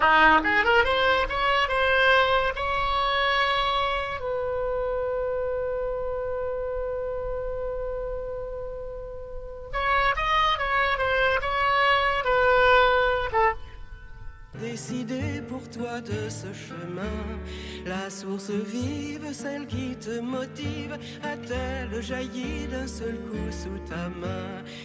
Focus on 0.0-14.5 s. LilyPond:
\new Staff \with { instrumentName = "oboe" } { \time 4/4 \tempo 4 = 142 dis'4 gis'8 ais'8 c''4 cis''4 | c''2 cis''2~ | cis''2 b'2~ | b'1~ |
b'1~ | b'2. cis''4 | dis''4 cis''4 c''4 cis''4~ | cis''4 b'2~ b'8 a'8 | }